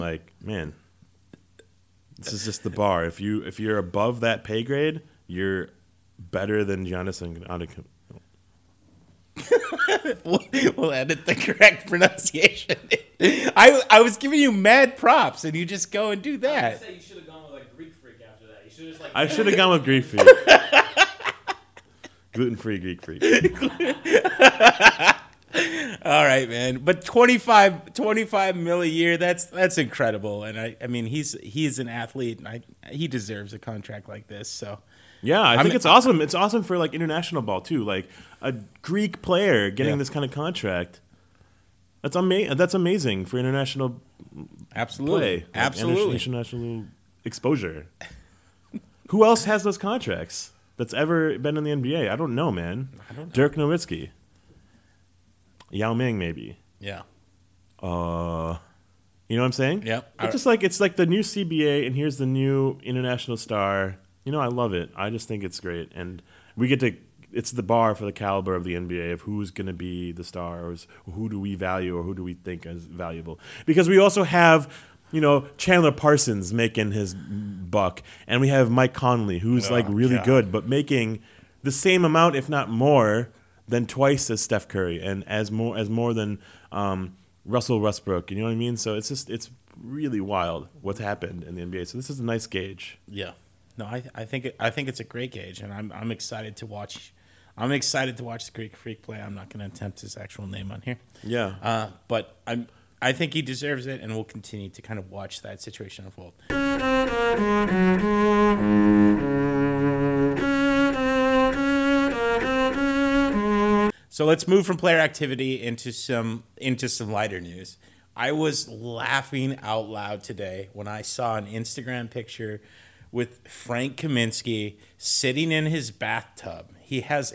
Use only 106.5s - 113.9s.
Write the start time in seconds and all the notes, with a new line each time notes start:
106.50 C#4
106.79 C4
107.07 A#3
107.37 G#3
107.70 F#3
107.99 G#3
108.58 G#2
109.17 C#3
110.40 C#4
110.94 C4
111.53 C#4
112.11 A#3
112.43 C4
112.74 C#4
113.32 G#3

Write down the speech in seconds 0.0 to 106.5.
like, man, this is just the bar. If you if you're above that pay grade, you're better than Giannis Antetokounmpo. we'll, we'll edit the correct pronunciation. I I was giving you mad props, and you just go and do that. you should have gone with like Greek freak after that. You should just like I should have gone with Greek freak. Gluten free Greek freak. All right, man. But 25, 25 mil a year, that's that's incredible. And I, I mean, he's he's an athlete, and I, he deserves a contract like this. So Yeah, I think I'm- it's awesome. It's awesome for like international ball too. Like a Greek player getting Yeah. this kind of contract. That's amazing. That's amazing for international absolutely, play. Like, absolutely. international exposure. Who else has those contracts that's ever been in the NBA? I don't know, man. Dirk Nowitzki. Yao Ming, maybe. Yeah. Uh, you know what I'm saying? Yep. It's just like it's like the new CBA, and here's the new international star. You know, I love it. I just think it's great, and we get to. It's the bar for the caliber of the NBA of who's going to be the stars, who do we value, or who do we think is valuable. Because we also have, you know, Chandler Parsons making his buck, and we have Mike Conley, who's like really God. good, but making the same amount, if not more, than twice as Steph Curry, and as more as more than um, Russell Westbrook. You know what I mean? So it's just it's really wild what's happened in the NBA. So this is a nice gauge. Yeah. No, I I think it, I think it's a great gauge, and I'm I'm excited to watch. I'm excited to watch the Greek Freak play. I'm not going to attempt his actual name on here. Yeah. Uh, but I'm I think he deserves it, and we'll continue to kind of watch that situation unfold.